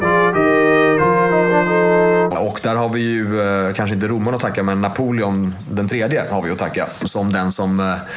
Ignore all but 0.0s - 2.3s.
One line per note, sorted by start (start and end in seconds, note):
0.00 0.33 F3
0.00 0.32 F4
0.00 0.34 G#4
0.00 0.33 D5
0.32 1.00 D#3
0.32 0.97 G4
0.32 1.66 A#4
0.32 0.97 D#5
0.97 2.31 F3
0.97 1.30 F4
0.97 2.29 C5
1.30 1.47 D#4
1.50 1.65 D4
1.65 2.31 D#4
1.65 2.31 A4